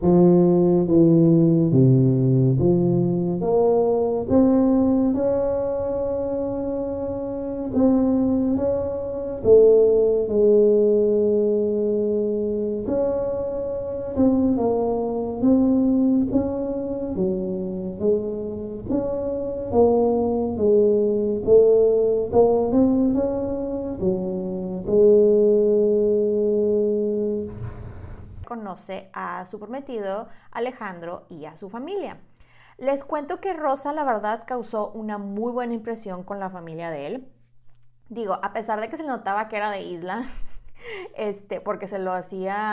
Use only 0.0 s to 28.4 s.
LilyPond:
\new Staff \with { instrumentName = "tuba" } { \time 4/4 \tempo 4 = 70 f4 e4 c4 f4 | ais4 c'4 cis'2~ | cis'4 c'4 cis'4 a4 | gis2. cis'4~ |
cis'8 c'8 ais4 c'4 cis'4 | fis4 gis4 cis'4 ais4 | gis4 a4 ais8 c'8 cis'4 | fis4 gis2. | }